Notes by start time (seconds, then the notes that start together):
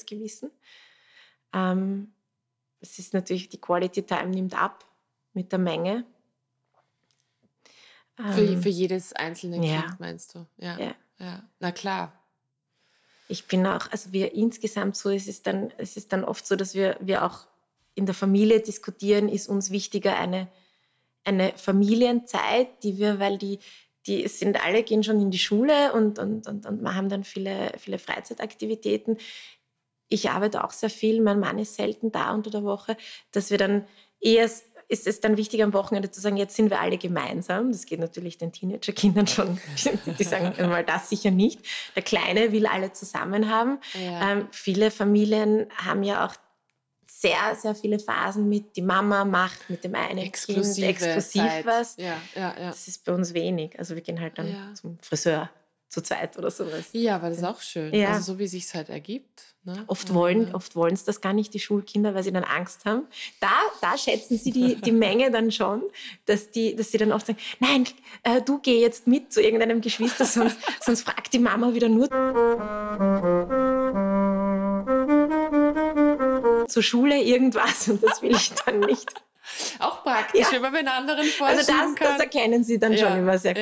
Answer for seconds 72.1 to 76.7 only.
72.11 C4
72.33 A#3
72.58 G#3
72.98 G3
73.20 F3
73.48 C4
73.92 G3
74.86 C4
75.06 D4
75.28 D#4
75.50 D4
75.74 D#4
75.94 D4
76.18 C4
76.42 A#3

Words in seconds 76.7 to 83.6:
zur Schule irgendwas und das will ich dann nicht. Auch praktisch, ja. wenn man den anderen vorschieben Also das, das erkennen sie dann schon immer sehr gut.